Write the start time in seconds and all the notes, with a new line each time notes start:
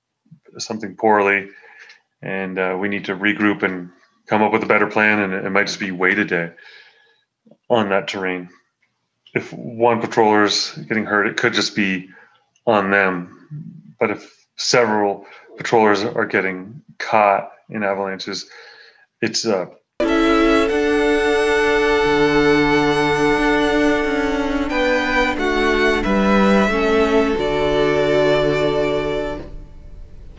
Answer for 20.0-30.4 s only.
20.00 C#4 E4 A4
20.07 E5
20.68 D4 F#5
22.04 D3
23.37 D4
24.04 C#4
24.68 B3 B4 G5
25.36 A3 F#4 F#5
26.03 G3 B4 E5
26.67 A3 C#4 A4
27.35 D3 F#4 D5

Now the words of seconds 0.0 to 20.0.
something poorly and uh, we need to regroup and come up with a better plan and it might just be wait a day on that terrain. If one patroller is getting hurt it could just be on them. But if several patrollers are getting caught in avalanches it's a